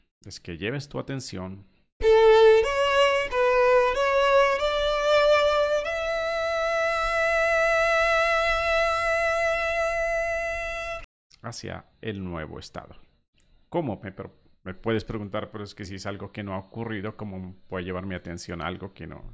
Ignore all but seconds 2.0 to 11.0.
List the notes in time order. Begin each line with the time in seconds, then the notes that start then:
2.02 A4
2.63 C#5
3.31 B4
3.94 C#5
4.58 D5
5.84 E5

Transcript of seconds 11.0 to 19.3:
hacia el nuevo estado. ¿Cómo? Pero me puedes preguntar, pero es que si es algo que no ha ocurrido, ¿cómo puede llevar mi atención a algo que no?